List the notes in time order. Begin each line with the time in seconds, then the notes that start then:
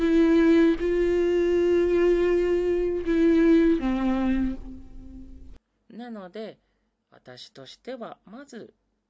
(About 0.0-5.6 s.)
0.00 E4
0.79 F4
3.05 E4
3.79 C4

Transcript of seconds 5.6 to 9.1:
なので、私としては、まず